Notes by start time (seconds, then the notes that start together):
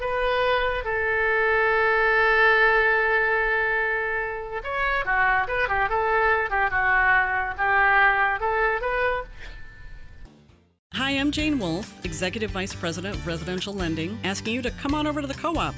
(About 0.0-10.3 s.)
0.00 B4
0.84 A4
4.63 C#5
5.05 F#4
5.47 B4
5.68 G4
5.89 A4
6.50 G4
6.70 F#4
7.57 G4
8.40 A4
8.81 B4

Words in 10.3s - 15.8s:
Hi, I'm Jane Wolf, Executive Vice President of Residential Lending, asking you to come on over to the co op.